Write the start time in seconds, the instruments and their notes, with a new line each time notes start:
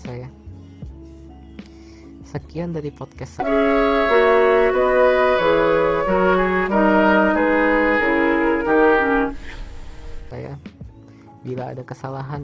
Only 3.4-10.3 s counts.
3.40 bassoon C#4, oboe C#5, flute E5
3.46 clarinet G#4
4.08 bassoon A#3, clarinet F#4
4.72 bassoon B3, oboe B4, flute D#5
5.37 bassoon E3, clarinet G#4, flute C#5
6.06 bassoon F#3, clarinet F#4, oboe A#4
6.36 oboe G#4
6.68 bassoon G3, clarinet D#4, oboe A#4, flute D#5
7.34 bassoon G#3, oboe G#4, flute B4
7.99 bassoon C#3, clarinet E4, flute A#4
8.64 bassoon D#3, clarinet D#4, oboe G4
8.99 clarinet C#4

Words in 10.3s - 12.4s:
saya. Bila ada kesalahan